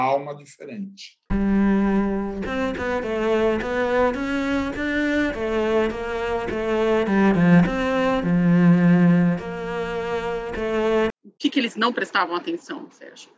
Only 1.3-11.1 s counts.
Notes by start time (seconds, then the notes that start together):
1.30 G3
2.46 C4
2.77 B3
3.02 A3
3.61 B3
4.14 C#4
4.76 D4
5.34 A3
5.90 A#3
6.50 A3
7.06 G3
7.34 F3
7.65 C4
8.23 F3
9.38 A#3
10.55 A3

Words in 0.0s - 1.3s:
alma diferente.